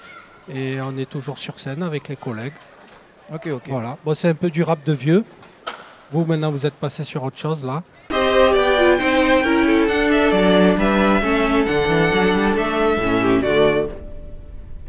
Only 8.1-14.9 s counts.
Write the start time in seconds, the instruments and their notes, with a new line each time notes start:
8.10 cello C4, viola G4, violin C5 D#5
8.52 cello B3, violin D5 G5
8.77 viola F4
8.98 cello C4, viola D#4, violin C5
9.43 cello C#4, viola E4, violin A#4
9.66 violin A4
9.87 cello D4, viola D4, violin F#5
10.11 violin E5
10.30 cello F#3, violin D5
10.77 cello G3, violin B4 E5
11.21 cello A3, viola C#4, violin A4
11.65 cello D3, viola D4, violin F#5
11.88 cello E3
12.13 cello F#3
12.34 cello G3
12.56 cello A3, violin E5
12.97 cello A2, viola C#4
13.20 violin G4
13.42 cello D3, viola A3, violin F#4 D5